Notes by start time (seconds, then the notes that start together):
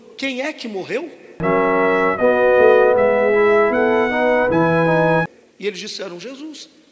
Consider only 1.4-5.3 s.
1.40 F#3 C#4 A#4 E5
2.17 B3 F#4 D#5
2.58 A3
2.95 G#3 G#4 E5
3.33 E4
3.70 B3 A4 F#5
4.10 D#4 B4
4.49 E3 E4 G#5
4.85 D#4